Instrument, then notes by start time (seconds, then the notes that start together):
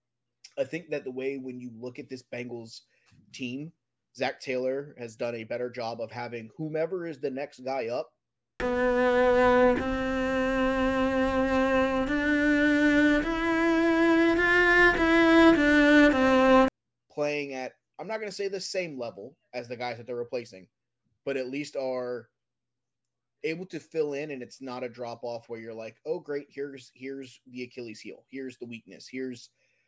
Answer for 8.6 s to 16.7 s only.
cello
8.60 B3
9.79 C4
12.07 D4
13.23 E4
14.37 F4
14.97 E4
15.55 D4
16.12 C4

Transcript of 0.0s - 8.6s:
I think that the way when you look at this Bengals team, Zac Taylor has done a better job of having whomever is the next guy up